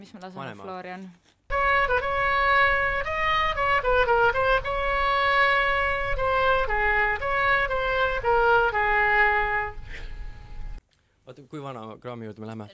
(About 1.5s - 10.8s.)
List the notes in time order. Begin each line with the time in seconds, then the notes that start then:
1.50 C#5
1.88 B4
2.01 C#5
3.04 D#5
3.55 C#5
3.83 B4
4.06 A#4
4.34 C5
4.64 C#5
6.17 C5
6.67 G#4
7.20 C#5
7.69 C5
8.23 A#4
8.72 G#4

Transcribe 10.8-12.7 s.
oota, kui vana kraami juurde me läheme?